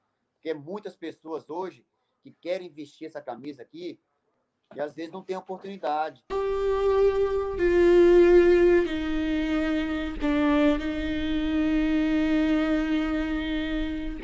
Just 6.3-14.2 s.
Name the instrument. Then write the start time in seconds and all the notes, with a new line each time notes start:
viola
6.30 G4
7.58 F4
8.85 D#4
10.21 D4
10.78 D#4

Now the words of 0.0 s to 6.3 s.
Porque muitas pessoas hoje que querem vestir essa camisa aqui e às vezes não tem oportunidade.